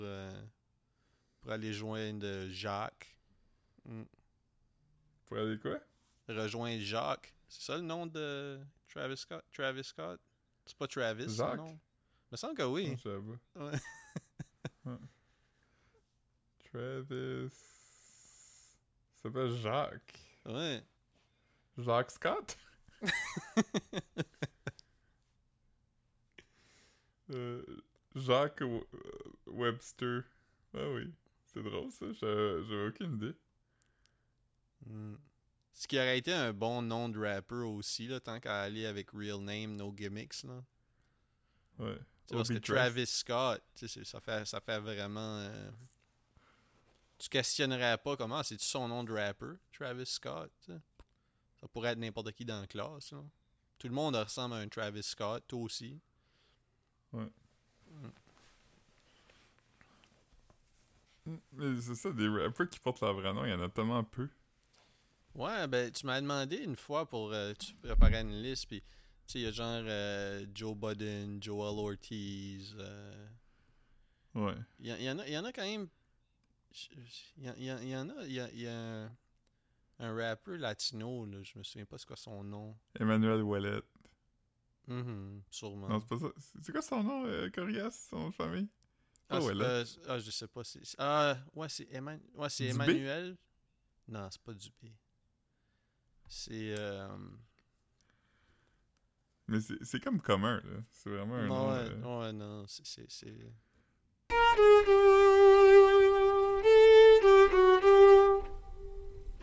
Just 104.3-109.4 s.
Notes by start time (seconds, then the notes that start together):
104.30 A#4
104.56 G#4
104.85 G4
106.62 A4
107.21 G4
107.52 F#4
107.81 G4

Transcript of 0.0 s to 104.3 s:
euh, pour aller joindre Jacques. Hmm. Pour aller quoi? Rejoindre Jacques. C'est ça le nom de Travis Scott? Travis Scott? C'est pas Travis, Jacques? nom? Il me semble que oui. Non. Ouais. Ouais. Travis... Ça s'appelle Jacques. Ouais. Jacques Scott? Euh, Jacques W- euh, Webster. Ah oui. C'est drôle ça, J'a- j'avais aucune idée. Hmm. Ce qui aurait été un bon nom de rapper aussi, là, tant qu'à aller avec real name, no gimmicks, là. Ouais. Parce que. Travis Scott, ça fait, ça fait vraiment... euh, Tu questionnerais pas comment, c'est-tu son nom de rapper, Travis Scott? Ça pourrait être n'importe qui dans la classe, là. Tout le monde ressemble à un Travis Scott, toi aussi. Mais c'est ça, des rappers qui portent leur vrai nom, il y en a tellement peu. Ouais, ben, tu m'as demandé une fois pour euh, tu préparais une liste, puis, tu sais, il y a genre euh, Joe Budden, Joel Ortiz, euh, Ouais. Il y, en- il y en a, il y en a quand même. Il y, y en- il y en a. Il y a, il y a un, rappeur latino, là, je me souviens pas c'est quoi son nom. Emmanuel Ouellet. Mhm, sûrement. Non, c'est pas ça. C'est c'est quoi son nom, euh, Corias, son famille? ah, Ouellet. euh, ah, je sais pas. c'est- Ah, ouais, c'est Eman- ouais, c'est? Emmanuel. Non, c'est pas Dubé. C'est. Euh... Mais c'est comme commun, là. C'est vraiment un Non, nom... ouais, ouais, non, c'est. C'est c'est-